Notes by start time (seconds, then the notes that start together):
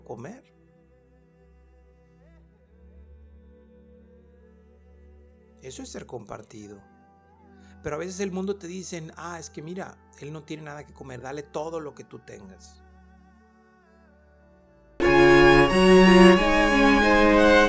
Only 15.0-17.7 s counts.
15.00 F4 C#5 G#5
15.07 C#3
15.69 F#3 F#4 A#5
16.05 F4
16.36 G#3 D#4 G#5
16.70 C#4
17.00 D#4 C5
17.36 F#5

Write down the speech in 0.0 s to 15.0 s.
comer. Eso es ser compartido. Pero a veces el mundo te dice, ah, es que mira, él no tiene nada que comer, dale todo lo que tú tengas.